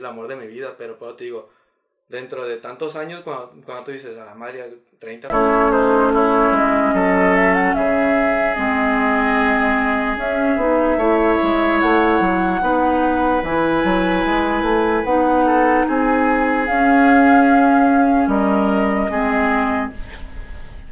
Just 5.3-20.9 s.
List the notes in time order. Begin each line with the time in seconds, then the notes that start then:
5.30 A3 C#4 E4 C#5
5.71 D#4 C5
6.13 E4 C#5
6.51 G#3 D#5
6.93 F#3 A4
7.34 E5
7.54 F#5
7.74 C#3 G#4 E5
8.54 G#3 C4 D#5
10.16 C#4 E5
10.56 B3 D#4
10.96 A3 E4 C#5
11.42 G#3
11.80 A3 F#5
12.20 F#3
12.60 B3 D#4 B4
13.42 E3 E4 G#5
13.84 F#3
14.24 G#3
14.62 A3
15.04 B3 D#4 F#5
15.45 A4
15.86 C4 G#4 G#5
16.66 C#4 F5
18.27 G3 A#4 D#5
19.08 G#3 C4 G#4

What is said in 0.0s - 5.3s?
amor de mi vida, pero pero te digo, dentro de tantos años, cuando, cuando tú dices a la madre, 30,